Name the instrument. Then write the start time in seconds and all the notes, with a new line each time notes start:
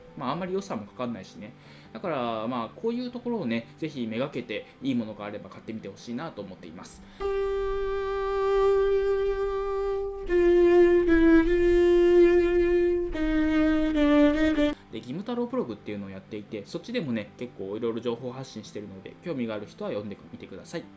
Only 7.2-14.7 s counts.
viola
7.20 G4
10.28 F4
11.07 E4
11.47 F4
13.14 D#4
13.95 D4
14.34 D#4
14.55 D4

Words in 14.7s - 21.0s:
で義務太郎ブログっていうのをやっていてそっちでもね結構いろいろ情報発信してるので興味がある人は読んでみてください。